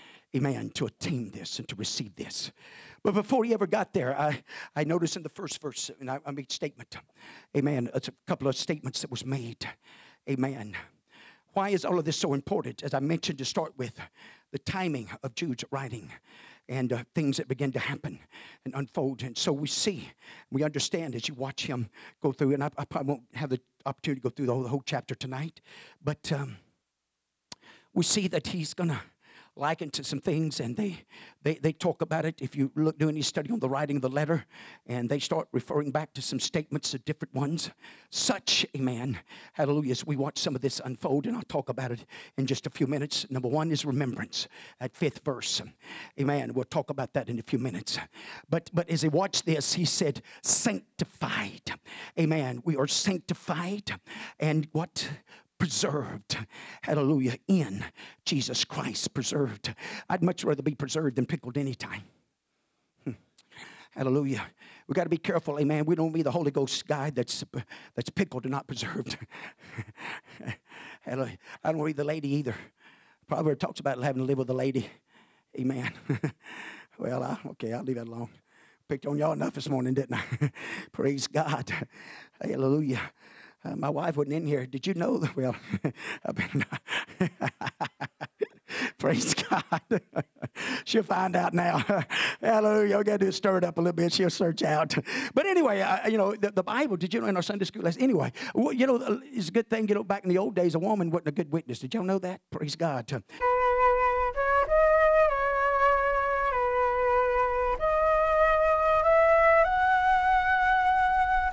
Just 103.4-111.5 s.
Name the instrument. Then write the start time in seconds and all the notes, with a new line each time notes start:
flute
103.40 B4
104.34 C#5
104.67 D#5
105.28 C#5
106.51 B4
107.79 D#5
109.03 E5
109.64 F#5